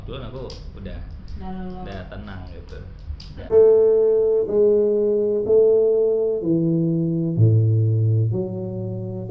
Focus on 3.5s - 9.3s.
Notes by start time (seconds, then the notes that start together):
3.50 A3
4.47 G#3
5.46 A3
6.42 E3
7.36 A2
8.31 F#3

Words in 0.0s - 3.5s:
duluan aku udah Nah, udah tenang gitu. Udah